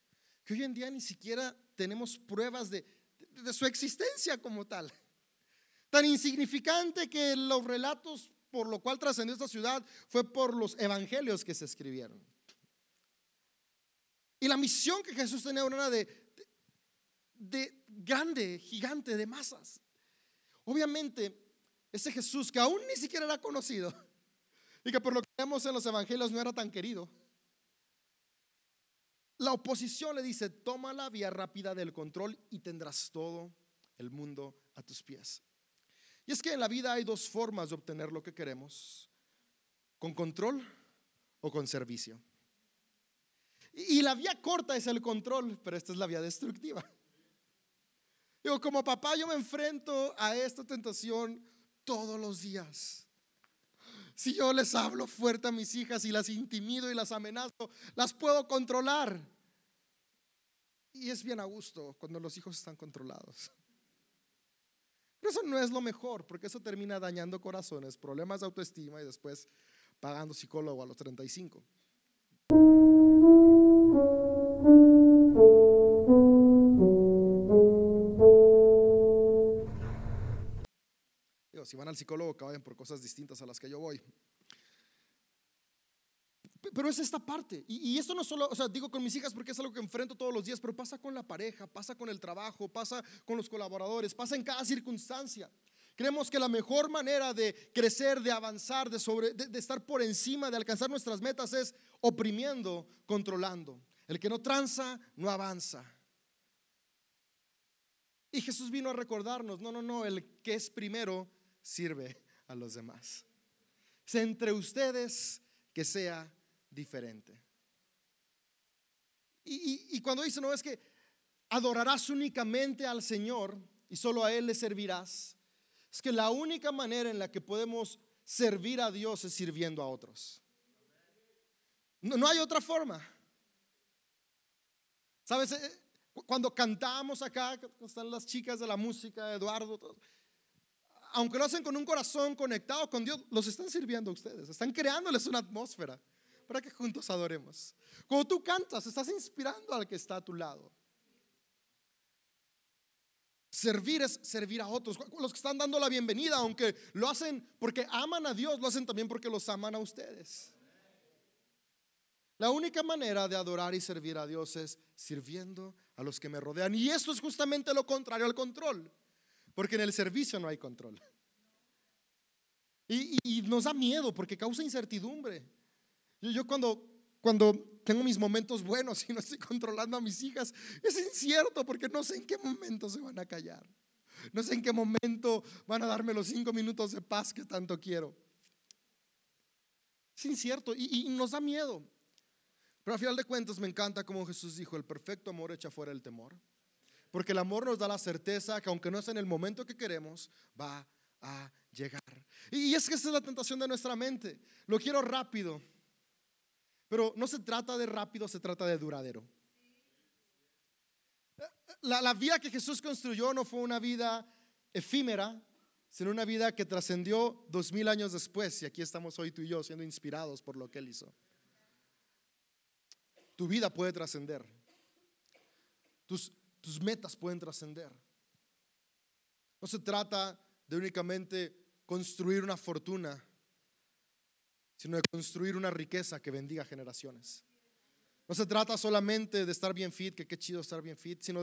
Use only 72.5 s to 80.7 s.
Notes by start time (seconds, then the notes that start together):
72.50 D#4
73.20 E4
73.92 C#4
74.63 D4
75.35 A3
76.06 B3
76.78 F#3
77.48 G#3
78.19 A3